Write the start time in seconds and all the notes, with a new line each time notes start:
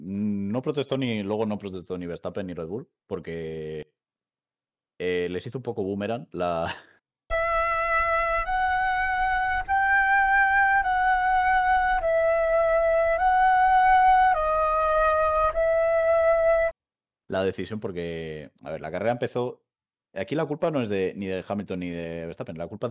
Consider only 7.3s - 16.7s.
7.30 E5
8.45 F#5
9.67 G5
10.82 F#5
12.01 E5
13.18 F#5
14.33 D#5
15.53 E5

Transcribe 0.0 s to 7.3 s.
No protestó ni, luego no protestó ni Verstappen ni Red Bull, porque eh, les hizo un poco boomerang la,